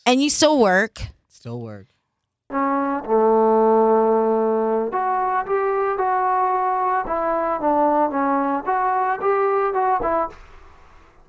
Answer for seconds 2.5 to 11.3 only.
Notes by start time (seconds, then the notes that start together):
2.50 C#4
3.04 A3
4.92 F#4
5.46 G4
5.98 F#4
7.06 E4
7.60 D4
8.10 C#4
8.66 F#4
9.21 G4
9.73 F#4
10.02 E4